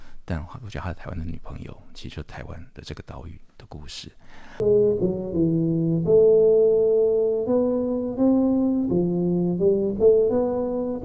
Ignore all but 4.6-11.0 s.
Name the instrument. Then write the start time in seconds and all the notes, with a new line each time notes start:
tuba
4.60 G#3
5.00 F#3
5.33 E3
6.05 A3
7.46 B3
8.17 C4
8.89 F3
9.58 G3
9.99 A3
10.29 B3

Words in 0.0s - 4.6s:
但我觉得他是台湾的女朋友，其实就台湾的这个岛屿的故事。